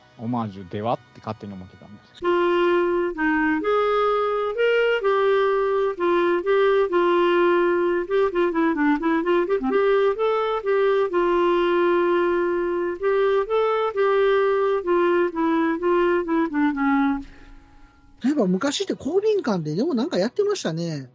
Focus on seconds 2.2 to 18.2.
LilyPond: \new Staff \with { instrumentName = "clarinet" } { \time 4/4 \tempo 4 = 128 f'2 dis'4 gis'4~ | gis'4 ais'4 g'2 | f'4 g'4 f'2~ | f'8 g'8 f'8 e'8 d'8 e'8 f'8 g'16 c'16 |
g'4 a'4 g'4 f'4~ | f'2. g'4 | a'4 g'2 f'4 | e'4 f'4 e'8 d'8 cis'4 | }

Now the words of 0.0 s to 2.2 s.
オマージュではって勝手に思ってたんです。